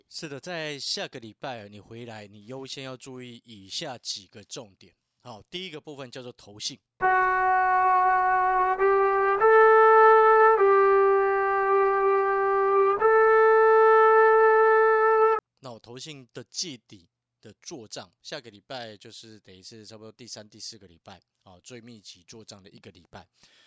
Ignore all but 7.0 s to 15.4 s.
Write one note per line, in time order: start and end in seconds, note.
7.01 8.78 F#4
8.78 9.38 G4
9.39 10.57 A4
10.57 12.97 G4
13.00 15.39 A4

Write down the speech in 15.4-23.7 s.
那我投信的季底。的做账，下个礼拜就是等于是差不多第三、第四个礼拜啊，最密集做账的一个礼拜